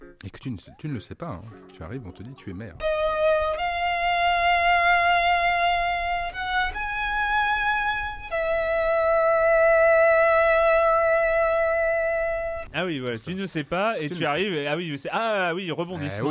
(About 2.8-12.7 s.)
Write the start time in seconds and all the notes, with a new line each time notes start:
2.80 D#5
3.57 F5
6.32 F#5
6.74 G#5
8.30 E5